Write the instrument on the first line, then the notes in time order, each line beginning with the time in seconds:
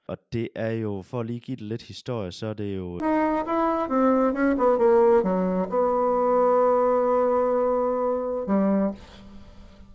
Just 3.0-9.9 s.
bassoon
3.00 D#4
3.45 E4
3.89 C4
4.33 C#4
4.57 B3
4.78 A#3
5.23 F#3
5.69 B3
8.46 G3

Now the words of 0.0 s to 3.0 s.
Og det er jo, for at lige give det lidt historie, så er det jo